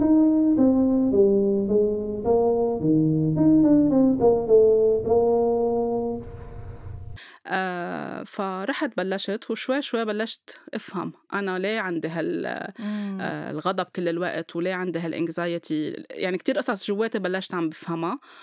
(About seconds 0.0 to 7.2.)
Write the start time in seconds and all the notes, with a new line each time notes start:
0.00 D#4
0.57 C4
1.12 G3
1.68 G#3
2.24 A#3
2.80 D#3
3.36 D#4
3.63 D4
3.90 C4
4.20 A#3
4.47 A3
5.05 A#3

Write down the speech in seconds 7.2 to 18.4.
آه فرحت بلشت وشوي شوي بلشت أفهم أنا ليه عندي هال آه الغضب كل الوقت وليه عندي هال anxiety يعني كتير قصص جواتي بلشت عم بفهمها